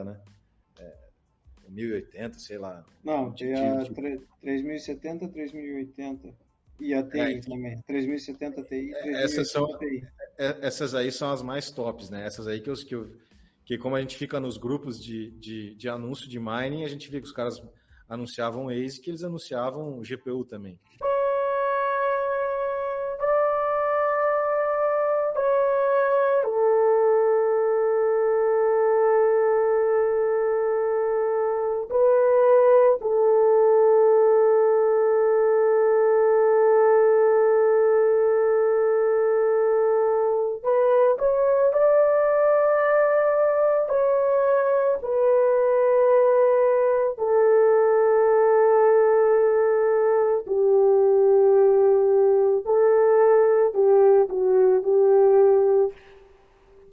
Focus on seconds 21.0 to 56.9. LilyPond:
\new Staff \with { instrumentName = "horn" } { \time 4/4 \tempo 4 = 55 cis''2 d''2 | cis''4 a'2.~ | a'2 b'4 a'4~ | a'1~ |
a'2 b'8 cis''8 d''4~ | d''4 cis''4 b'2 | a'2. g'4~ | g'4 a'4 g'8 fis'8 g'4 | }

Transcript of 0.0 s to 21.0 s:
né? É, 1080, sei lá. Não, tinha tipo... 3070, 3080. E a TI é, também, 3070 Ti, 3070 essas são, TI. É, essas aí são as mais tops, né? Essas aí que, eu, que, eu, que como a gente fica nos grupos de, de, de anúncio de mining, a gente vê que os caras anunciavam ASIC que eles anunciavam GPU também.